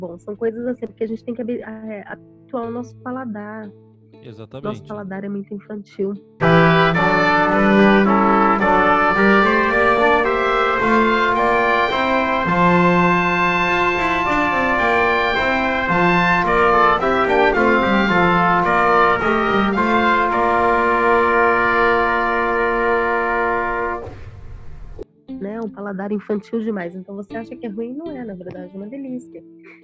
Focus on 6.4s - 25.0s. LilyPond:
<<
  \new Staff \with { instrumentName = "oboe" } { \time 4/4 \tempo 4 = 109 b'4 d''4 b'4 a'4 | d''2. e''4 | f''4 g''2 a''4~ | a''2.~ a''16 g''8.~ |
g''4~ g''16 a''4 d''4 e''8 g''16~ | g''16 f''2 d''4 dis''8.~ | dis''16 f''4 d''2~ d''8.~ | d''1 | }
  \new Staff \with { instrumentName = "trumpet" } { \time 4/4 g'4 a'4. g'8 e'4 | a'4 ais'8 c''8 d''4 c''4~ | c''4 d''4 c''2~ | c''2~ c''16 d''4.~ d''16~ |
d''16 c''2 ais'8 a'8 g'8.~ | g'16 f'8 g'8 a'4 ais'4.~ ais'16~ | ais'16 c''4 ais'2~ ais'8.~ | ais'1 | }
  \new Staff \with { instrumentName = "trombone" } { \time 4/4 e'4 d'2 cis'4 | d'4 g'4. d'8 g'4 | f'2 e'4 f'4~ | f'1~ |
f'16 e'4 f'2 e'8 d'16~ | d'16 c'4 f'2 g'8.~ | g'16 f'2.~ f'8.~ | f'1 | }
  \new Staff \with { instrumentName = "double bass" } { \time 4/4 e4 fis4 g2 | fis4 g8 a8 ais2 | a4 ais4 c'4 f4~ | f4~ f16 f'8 e'8 d'8 c'8 ais8.~ |
ais16 c'4 f4 ais4 c'8 ais16~ | ais16 a8 g8 f4 ais4 a8 g16~ | g16 a4 ais2~ ais8.~ | ais1 | }
>>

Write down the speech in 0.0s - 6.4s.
bom. São coisas assim, porque a gente tem que é, atuar o nosso paladar. Exatamente. Nosso paladar é muito infantil